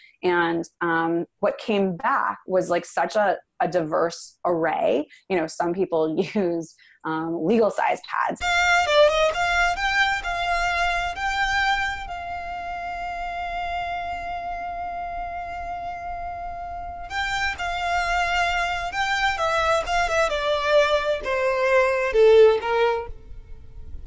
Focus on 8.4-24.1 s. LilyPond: \new Staff \with { instrumentName = "violin" } { \time 4/4 \tempo 4 = 131 f''4 d''8 dis''8 f''4 g''4 | f''2 g''2 | f''1~ | f''1~ |
f''2. g''4 | f''2. g''4 | e''4 f''8 e''8 d''2 | c''2 a'4 ais'4 | }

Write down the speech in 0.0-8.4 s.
And um, what came back was like such a, a diverse array you know some people use um, legal size pads.